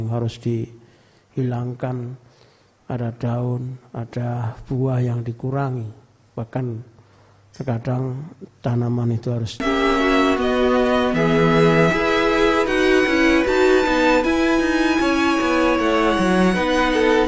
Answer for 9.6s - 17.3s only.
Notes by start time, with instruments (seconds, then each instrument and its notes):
9.60 cello A#3, viola C#4, violin G4 E5
10.00 violin F#4
10.37 viola B3, cello B3, violin D#5
11.13 cello E3, violin G#4 E5
11.90 cello E4, viola G#4, violin B4
12.66 cello D#4, viola F#4, violin F#5
13.06 cello C#4, viola E4
13.45 cello D#4, viola F#4, violin A5
13.83 cello B3, viola D#4
14.23 viola E4, cello E4, violin G#5
14.60 cello D#4
15.00 cello C#4, violin C#5
15.40 cello B3
15.78 cello A3, violin F#5
16.18 cello F#3
16.53 cello B3, viola D#4, violin B4
16.93 violin A4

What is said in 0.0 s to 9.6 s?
yang harus di hilangkan, ada daun, ada buah yang dikurangi. Bahkan terkadang tanaman itu harus